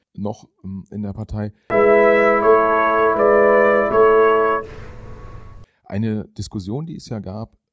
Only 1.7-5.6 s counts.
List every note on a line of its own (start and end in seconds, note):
1.70 2.43 G#3
1.70 4.63 E4
1.70 2.43 B4
1.70 2.41 E5
2.41 3.15 A3
2.41 3.14 A4
2.41 3.15 C#5
3.14 3.88 G#3
3.14 3.87 B4
3.14 3.91 D5
3.91 4.64 A3
3.91 4.64 A4
3.91 4.64 C#5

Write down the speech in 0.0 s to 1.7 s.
noch ähm, in der Partei.